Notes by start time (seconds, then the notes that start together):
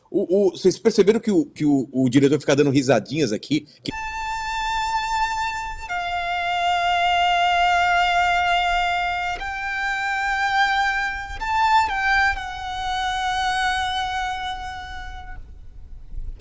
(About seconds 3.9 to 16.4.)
3.90 A5
5.88 F5
9.39 G5
11.40 A5
11.89 G5
12.35 F#5